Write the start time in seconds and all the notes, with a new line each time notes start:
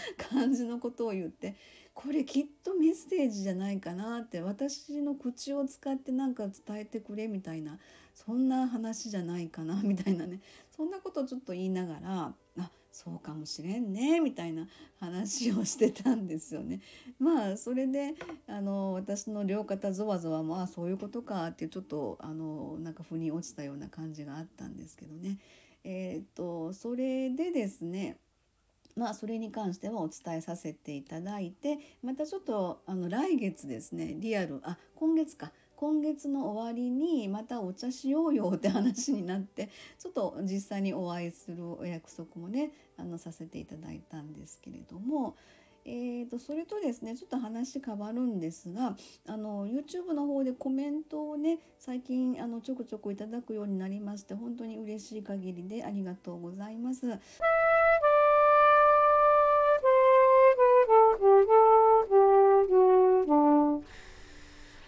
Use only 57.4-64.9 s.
57.40 E5
58.00 D5
59.82 C5
60.55 B4
60.85 A4
61.18 G4
61.44 A4
62.06 G4
62.66 F#4
63.24 D4